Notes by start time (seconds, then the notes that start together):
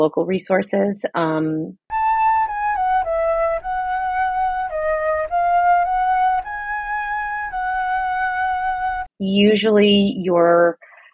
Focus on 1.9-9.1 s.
1.90 A5
2.47 G#5
2.75 F#5
3.04 E5
3.61 F#5
4.70 D#5
5.29 F5
5.84 F#5
6.44 G#5
7.50 F#5